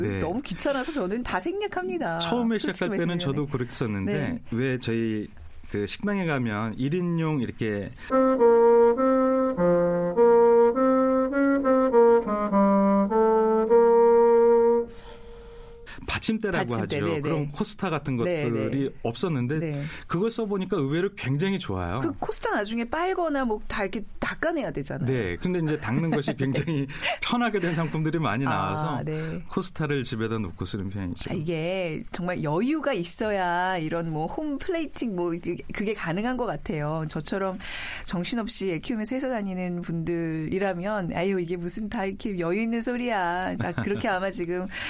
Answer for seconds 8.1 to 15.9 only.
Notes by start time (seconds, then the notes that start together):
8.10 C4
8.37 A#3
8.95 C4
9.56 F3
10.15 A#3
10.73 C4
11.30 C#4
11.63 C4
11.91 A#3
12.25 G#3
12.50 G3
13.08 A3
13.68 A#3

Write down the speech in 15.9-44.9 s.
받침대라고 받침대, 하죠. 네, 그런 네. coaster 같은 네, 것들이 네. 없었는데 네. 그걸 써보니까 의외로 굉장히 좋아요. 그 coaster 나중에 빨거나 뭐 다 이렇게 닦아내야 되잖아요. 네. 근데 이제 닦는 것이 굉장히 편하게 된 상품들이 많이 아, 나와서 네. coaster를 집에다 놓고 쓰는 편이죠. 아, 이게 정말 여유가 있어야 이런 뭐 home plating 뭐 그게 가능한 것 같아요. 저처럼 정신없이 애 키우면서 회사 다니는 분들이라면 아유 이게 무슨 다 이렇게 여유 있는 소리야. 나 그렇게 아마 지금